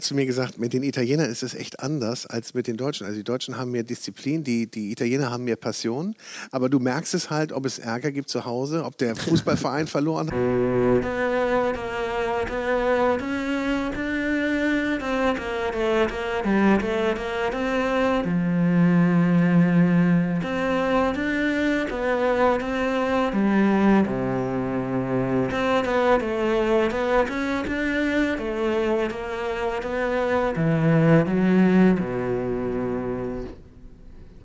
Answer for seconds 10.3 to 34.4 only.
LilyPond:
\new Staff \with { instrumentName = "cello" } { \time 4/4 \tempo 4 = 83 b,4 b4 ais4 b4 | cis'4 d'4. c'8 ais8 a8 | ais8 g8 a8 ais8 c'4 f4~ | f2 c'4 d'4 |
b4 c'4 g4 c4~ | c4 c'8 b8 a4 b8 cis'8 | d'4 a4 ais4 b4 | e4 fis4 b,2 | }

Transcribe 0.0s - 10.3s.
zu mir gesagt, mit den Italienern ist es echt anders als mit den Deutschen. Also die Deutschen haben mehr Disziplin, die, die Italiener haben mehr Passion. Aber du merkst es halt, ob es Ärger gibt zu Hause, ob der Fußballverein verloren